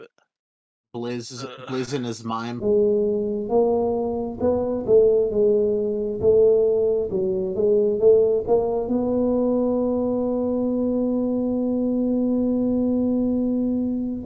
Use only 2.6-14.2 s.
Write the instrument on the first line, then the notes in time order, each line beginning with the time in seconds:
tuba
2.60 G#3
3.49 A#3
4.40 B3
4.86 A3
5.30 G#3
6.20 A3
7.10 F#3
7.55 G#3
7.99 A3
8.47 A#3
8.87 B3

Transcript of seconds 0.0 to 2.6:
it. Blizz, Uh. Blizz and his mime